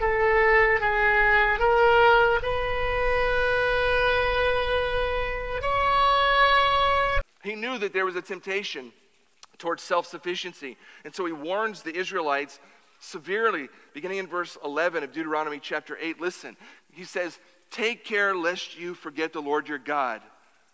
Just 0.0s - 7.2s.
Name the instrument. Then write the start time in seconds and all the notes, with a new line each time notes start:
oboe
0.00 A4
0.80 G#4
1.59 A#4
2.42 B4
5.61 C#5